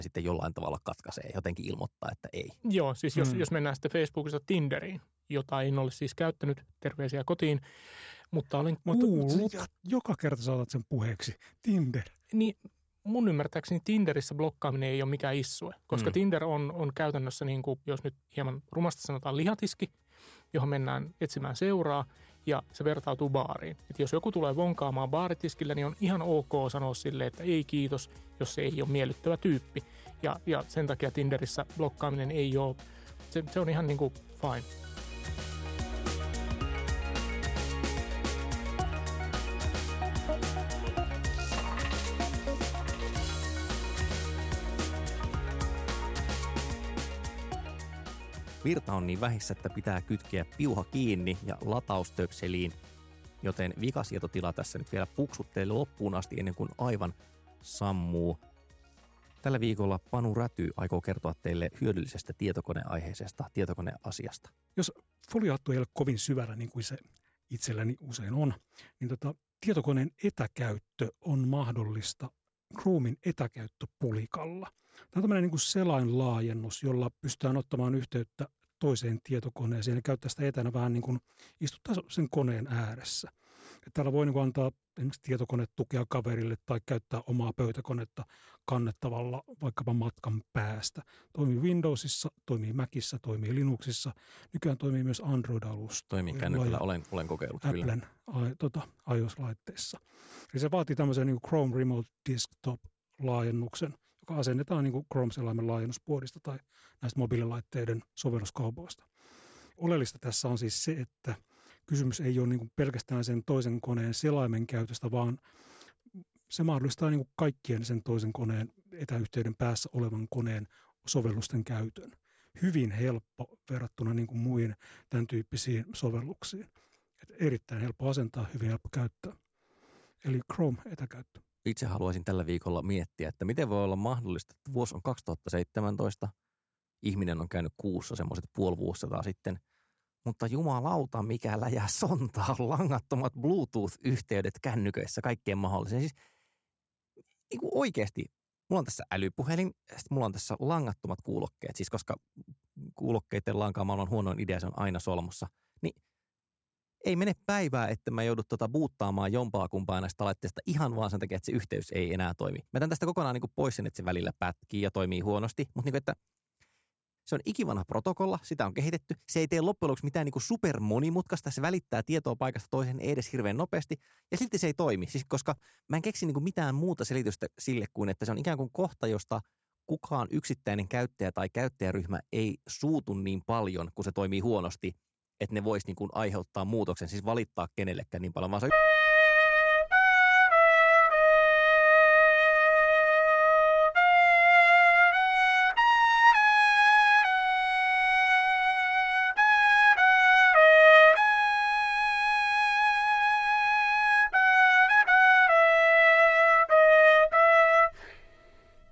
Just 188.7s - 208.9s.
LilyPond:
\new Staff \with { instrumentName = "trumpet" } { \time 4/4 \tempo 4 = 100 dis''2 fis''4 e''4 | dis''1~ | dis''8. f''2 fis''4 ais''16~ | ais''8. gis''4. fis''4.~ fis''16~ |
fis''4.~ fis''16 gis''4 fis''4 dis''16~ | dis''8. gis''2.~ gis''16~ | gis''2 fis''4 gis''16 fis''8. | e''2 dis''4 e''4 | }